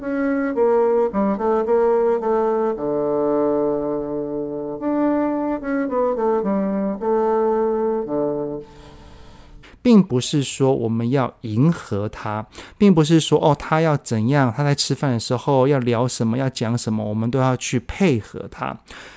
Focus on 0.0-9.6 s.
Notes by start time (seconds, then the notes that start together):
0.00 C#4
0.55 A#3
1.13 G3
1.37 A3
1.65 A#3
2.19 A3
2.76 D3
4.79 D4
5.61 C#4
5.88 B3
6.15 A3
6.42 G3
6.99 A3
8.05 D3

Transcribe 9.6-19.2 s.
并不是说我们要迎合他，并不是说哦他要怎样，他在吃饭的时候要聊什么，要讲什么，我们都要去配合他。